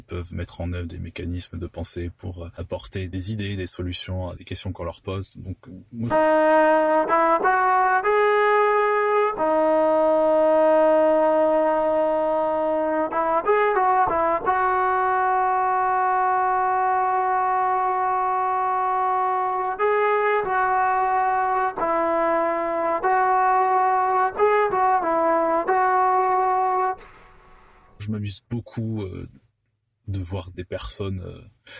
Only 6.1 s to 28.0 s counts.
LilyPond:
\new Staff \with { instrumentName = "trombone" } { \time 4/4 \tempo 4 = 92 dis'4. e'8 fis'4 gis'4~ | gis'4 dis'2.~ | dis'2~ dis'8. e'8 gis'8 fis'16~ | fis'16 e'8 fis'2.~ fis'16~ |
fis'1~ | fis'4 gis'4 fis'2 | e'2 fis'2 | gis'8 fis'8 e'4 fis'2 | }